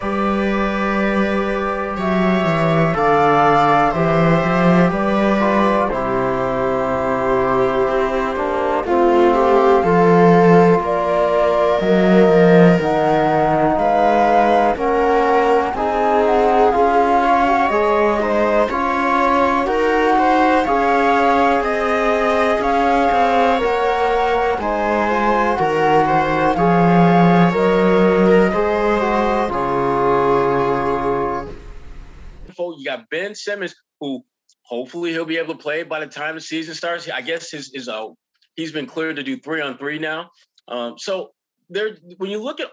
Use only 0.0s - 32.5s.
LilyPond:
<<
  \new Staff \with { instrumentName = "flute" } { \time 4/4 \tempo 4 = 61 d''2 e''4 f''4 | e''4 d''4 c''2~ | c''4 f''2 d''4 | dis''4 fis''4 f''4 fis''4 |
gis''8 fis''8 f''4 dis''4 cis''4 | fis''4 f''4 dis''4 f''4 | fis''4 gis''4 fis''4 f''4 | dis''2 cis''2 | }
  \new Staff \with { instrumentName = "viola" } { \time 4/4 b'2 cis''4 d''4 | c''4 b'4 g'2~ | g'4 f'8 g'8 a'4 ais'4~ | ais'2 b'4 ais'4 |
gis'4. cis''4 c''8 cis''4 | ais'8 c''8 cis''4 dis''4 cis''4~ | cis''4 c''4 ais'8 c''8 cis''4~ | cis''8. ais'16 c''4 gis'2 | }
  \new Staff \with { instrumentName = "trombone" } { \time 4/4 g'2. a'4 | g'4. f'8 e'2~ | e'8 d'8 c'4 f'2 | ais4 dis'2 cis'4 |
dis'4 f'8. fis'16 gis'8 dis'8 f'4 | fis'4 gis'2. | ais'4 dis'8 f'8 fis'4 gis'4 | ais'4 gis'8 fis'8 f'2 | }
  \new Staff \with { instrumentName = "cello" } { \time 4/4 g2 fis8 e8 d4 | e8 f8 g4 c2 | c'8 ais8 a4 f4 ais4 | fis8 f8 dis4 gis4 ais4 |
c'4 cis'4 gis4 cis'4 | dis'4 cis'4 c'4 cis'8 c'8 | ais4 gis4 dis4 f4 | fis4 gis4 cis2 | }
>>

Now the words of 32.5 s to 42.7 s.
the fold. You got Ben Simmons, who hopefully he'll be able to play by the time the season starts. I guess his is a uh, He's been cleared to do three on three now. Um, so there, when you look at